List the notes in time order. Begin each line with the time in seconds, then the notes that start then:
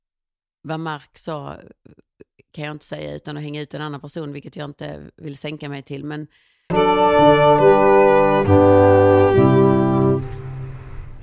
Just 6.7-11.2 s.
6.70 F#3 D4 A4 D5
7.18 D3
7.58 G3 G4 B4
8.45 G2 B3 D4 G4
9.32 C3 G3 E4